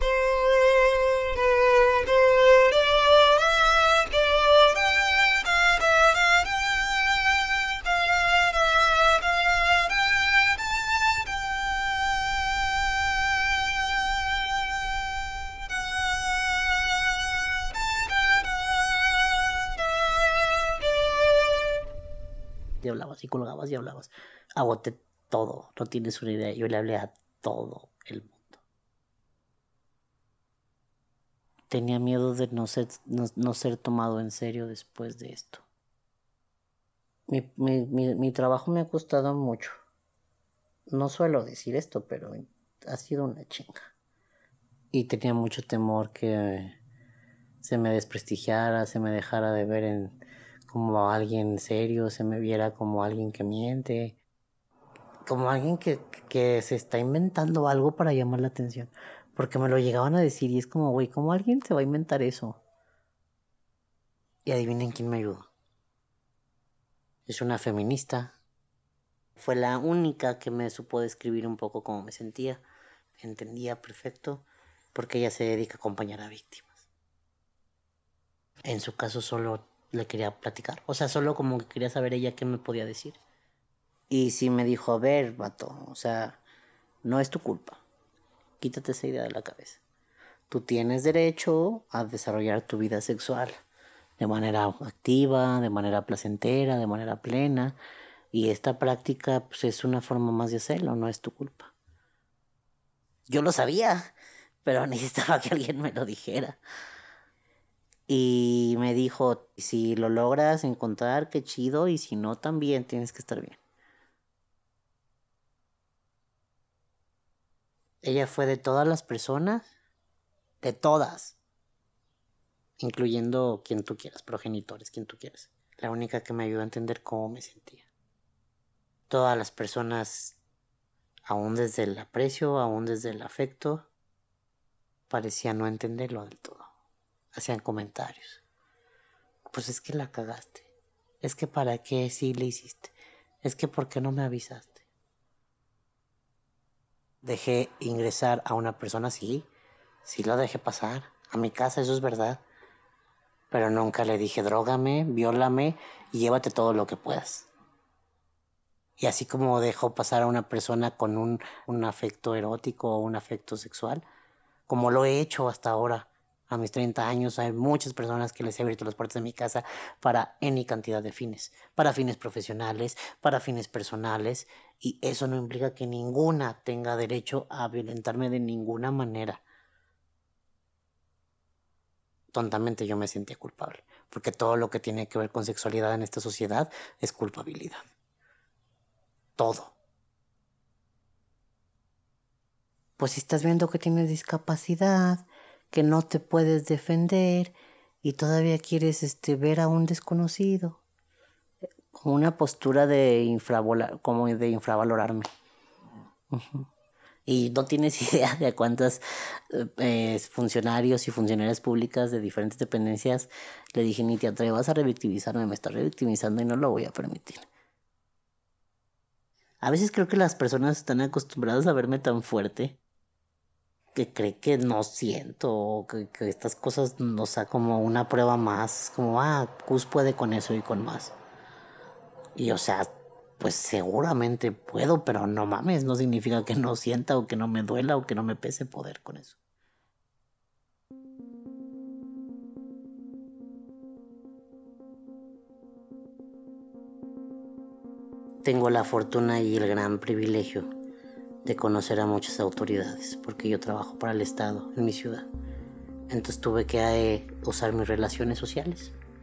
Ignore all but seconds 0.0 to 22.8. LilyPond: \new Staff \with { instrumentName = "violin" } { \time 4/4 \tempo 4 = 88 c''2 b'4 c''4 | d''4 e''4 d''4 g''4 | f''8 e''8 f''8 g''2 f''8~ | f''8 e''4 f''4 g''4 a''8~ |
a''8 g''2.~ g''8~ | g''2. fis''4~ | fis''2 a''8 g''8 fis''4~ | fis''4 e''4. d''4. | }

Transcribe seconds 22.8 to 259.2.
y hablabas y colgabas y hablabas. Agoté todo. No tienes una idea. Yo le hablé a todo el mundo. Tenía miedo de no ser, no, ser tomado en serio después de esto. Mi, mi trabajo me ha costado mucho. No suelo decir esto, pero ha sido una chinga. Y tenía mucho temor que se me desprestigiara, se me dejara de ver en, como alguien serio, se me viera como alguien que miente, como alguien que, que se está inventando algo para llamar la atención. Porque me lo llegaban a decir y es como, güey, ¿cómo alguien se va a inventar eso? Y adivinen quién me ayudó. Es una feminista. Fue la única que me supo describir un poco cómo me sentía. Entendía perfecto porque ella se dedica a acompañar a víctimas en su caso solo le quería platicar. O sea, solo como que quería saber ella qué me podía decir. Y sí me dijo, a ver, vato, o sea, no es tu culpa. Quítate esa idea de la cabeza. Tú tienes derecho a desarrollar tu vida sexual de manera activa, de manera placentera, de manera plena. Y esta práctica pues, es una forma más de hacerlo, no es tu culpa. Yo lo sabía, pero necesitaba que alguien me lo dijera. Y me dijo, si lo logras encontrar, qué chido, y si no, también tienes que estar bien. Ella fue de todas las personas, de todas, incluyendo quien tú quieras, progenitores, quien tú quieras. La única que me ayudó a entender cómo me sentía. Todas las personas, aún desde el aprecio, aún desde el afecto, parecían no entenderlo del todo. Hacían comentarios. Pues es que la cagaste. Es que para qué sí le hiciste. Es que por qué no me avisaste. Dejé ingresar a una persona, sí. Sí lo dejé pasar. A mi casa, eso es verdad. Pero nunca le dije, drógame, viólame y llévate todo lo que puedas. Y así como dejó pasar a una persona con un, un afecto erótico o un afecto sexual, como lo he hecho hasta ahora, a mis 30 años, hay muchas personas que les he abierto las puertas de mi casa para any cantidad de fines, para fines profesionales, para fines personales, y eso no implica que ninguna tenga derecho a violentarme de ninguna manera. Tontamente yo me sentía culpable, porque todo lo que tiene que ver con sexualidad en esta sociedad es culpabilidad. Todo. Pues si estás viendo que tienes discapacidad, que no te puedes defender y todavía quieres este, ver a un desconocido. Como una postura de, como de infravalorarme. Y no tienes idea de a cuántos eh, funcionarios y funcionarias públicas de diferentes dependencias le dije, ni te atrevas a revictimizarme, me estás revictimizando y no lo voy a permitir. A veces creo que las personas están acostumbradas a verme tan fuerte que cree que no siento, o que, estas cosas, o sea, como una prueba más, como, ah, Cus puede con eso y con más. Y o sea, pues seguramente puedo, pero no mames, no significa que no sienta o que no me duela o que no me pese poder con eso. Tengo la fortuna y el gran privilegio de conocer a muchas autoridades, porque yo trabajo para el Estado en mi ciudad. Entonces tuve que eh, usar mis relaciones sociales